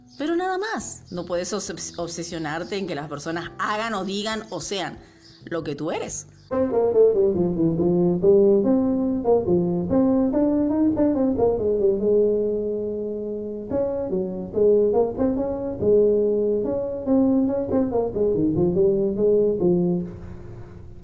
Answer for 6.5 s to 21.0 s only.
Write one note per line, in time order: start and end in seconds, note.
6.51 6.72 C4
6.72 6.93 A#3
6.93 7.14 A3
7.14 7.34 G3
7.34 7.55 F3
7.55 7.76 E3
7.78 8.20 F3
8.22 8.63 G3
8.63 9.24 C4
9.24 9.45 A#3
9.46 9.88 F3
9.89 10.31 C4
10.32 10.69 D4
10.69 10.90 D#4
10.96 11.14 D4
11.14 11.35 C4
11.38 11.58 A#3
11.58 11.79 G#3
11.79 11.99 G3
11.99 13.68 G#3
13.70 14.10 C#4
14.10 14.52 F#3
14.54 14.93 G#3
14.93 15.14 A#3
15.18 15.36 C4
15.36 15.78 C#4
15.80 16.64 G#3
16.64 17.06 C#4
17.06 17.47 C4
17.47 17.68 C#4
17.71 17.91 C4
17.91 18.12 A#3
18.14 18.34 G#3
18.34 18.55 D#3
18.56 18.74 F3
18.74 19.16 G3
19.16 19.59 G#3
19.60 20.02 F3